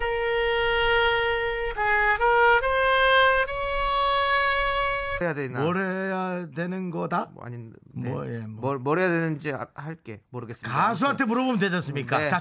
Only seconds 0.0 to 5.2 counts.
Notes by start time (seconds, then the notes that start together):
0.00 A#4
1.76 G#4
2.19 A#4
2.61 C5
3.47 C#5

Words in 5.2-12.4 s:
해야 되나? 뭘 해야 되는 거다? 뭐 아닌 네. 뭐, 예, 뭐. 뭘, 뭘 해야 되는지 아- 할게 모르겠습니다. 가수한테 물어보면 되지 않습니까? 네. 자,